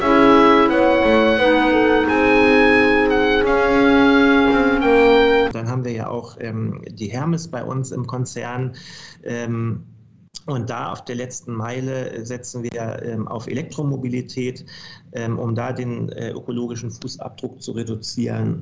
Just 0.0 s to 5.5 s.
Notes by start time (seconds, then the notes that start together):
0.00 C#4 E4 G#4 E5
0.68 B3 C#5 F#5
1.04 A3
1.37 B3 D#4 B4
1.72 A4
2.06 C4 G#4 G#5
3.09 F#5
3.43 C#4 F5
4.50 C4
4.80 A#3 A#4 G5